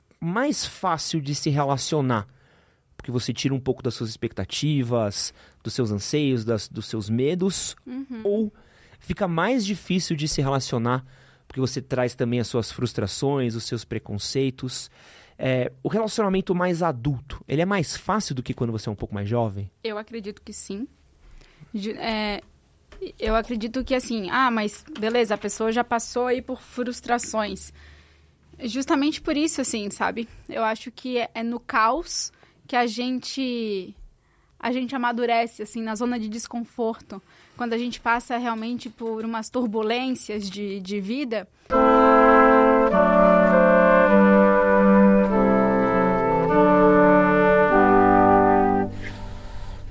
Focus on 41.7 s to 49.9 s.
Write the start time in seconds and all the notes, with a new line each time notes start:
41.70 A3 C4 E4 C5
42.88 F#3 A3 D4 D5
43.51 C5
44.07 G3 B4
45.28 C3 E4 A4
45.89 F#3
46.21 E3
46.47 D3 F#3 D4
47.69 G2 B3 G4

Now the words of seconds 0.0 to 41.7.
mais fácil de se relacionar? Porque você tira um pouco das suas expectativas, dos seus anseios, das, dos seus medos? Ou fica mais difícil de se relacionar porque você traz também as suas frustrações, os seus preconceitos? É, o relacionamento mais adulto, ele é mais fácil do que quando você é um pouco mais jovem? Eu acredito que sim. É, eu acredito que assim, ah, mas beleza, a pessoa já passou aí por frustrações. Justamente por isso, assim, sabe? Eu acho que é, é no caos que a gente a gente amadurece, assim, na zona de desconforto. Quando a gente passa realmente por umas turbulências de, de vida,